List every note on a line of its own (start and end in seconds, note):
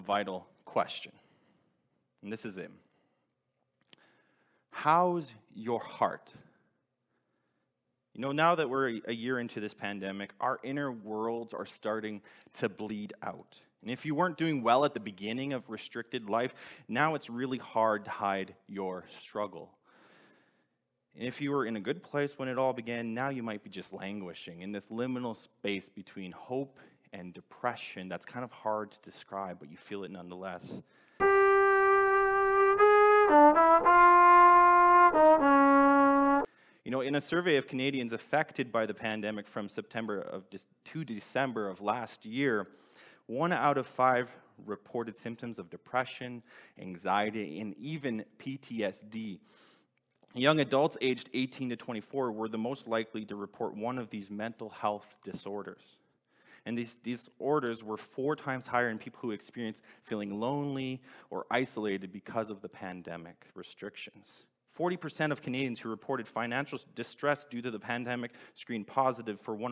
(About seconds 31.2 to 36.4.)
31.20 32.78 G4
32.78 33.29 G#4
33.29 33.54 D4
33.54 33.81 E4
33.84 35.13 F4
35.13 35.39 D#4
35.39 36.44 C#4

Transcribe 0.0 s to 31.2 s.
vital question. And this is it How's your heart? You know, now that we're a year into this pandemic, our inner worlds are starting to bleed out. And if you weren't doing well at the beginning of restricted life, now it's really hard to hide your struggle. And if you were in a good place when it all began, now you might be just languishing in this liminal space between hope and depression that's kind of hard to describe, but you feel it nonetheless.